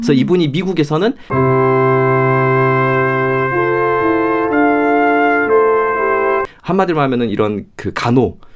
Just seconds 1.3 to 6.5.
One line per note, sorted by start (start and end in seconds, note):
1.30 3.51 C3
1.30 3.50 E4
1.30 3.54 G4
1.30 4.50 C5
3.50 5.95 F4
3.50 4.00 F4
3.50 5.98 A4
4.01 4.48 E4
4.48 5.45 D4
4.48 5.48 F5
5.45 6.44 A3
5.45 6.45 C5
5.95 6.44 E4
5.95 6.45 G4